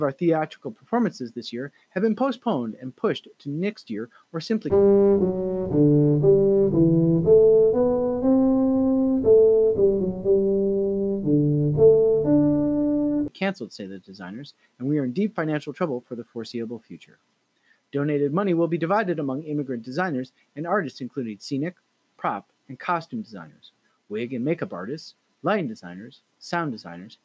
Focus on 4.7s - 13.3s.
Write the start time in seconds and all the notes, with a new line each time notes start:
4.70 G3
5.20 F#3
5.70 D3
6.21 G3
6.73 E3
7.24 A3
7.73 B3
8.22 C4
9.24 A3
9.76 G3
10.00 F#3
10.23 G3
11.23 D3
11.77 A3
12.24 D4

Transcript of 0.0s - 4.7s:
our theatrical performances this year have been postponed and pushed to next year or simply